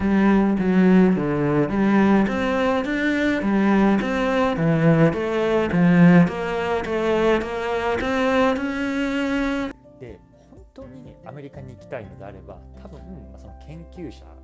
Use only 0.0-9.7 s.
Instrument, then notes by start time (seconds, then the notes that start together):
cello
0.00 G3
0.59 F#3
1.16 D3
1.69 G3
2.27 C4
2.84 D4
3.42 G3
4.01 C4
4.57 E3
5.13 A3
5.72 F3
6.27 A#3
6.85 A3
7.41 A#3
8.01 C4
8.56 C#4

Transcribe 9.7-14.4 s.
で本当にアメリカに行きたいのであれば多分、ま、その研究者